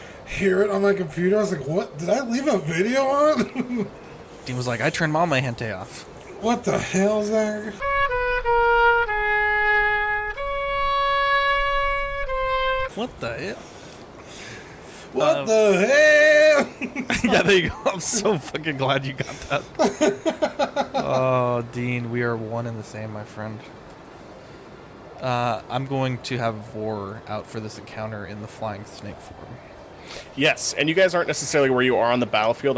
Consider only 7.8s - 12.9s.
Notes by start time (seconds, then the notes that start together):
7.80 C#5
8.09 B4
8.44 A#4
9.06 G#4
10.36 C#5
12.27 C5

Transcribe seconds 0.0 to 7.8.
hear it on my computer. I was like, "What? Did I leave a video on? Dean was like, I turned all my hente off. what the hell, Zach?